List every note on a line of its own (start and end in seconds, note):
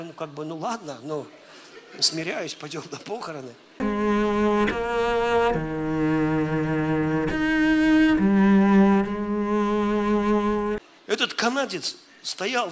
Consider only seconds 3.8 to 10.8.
3.80 4.67 G#3
4.70 5.54 A#3
5.54 7.28 D#3
7.30 8.17 D#4
8.18 9.04 G3
9.04 10.78 G#3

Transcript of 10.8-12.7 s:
Этот канадец стоял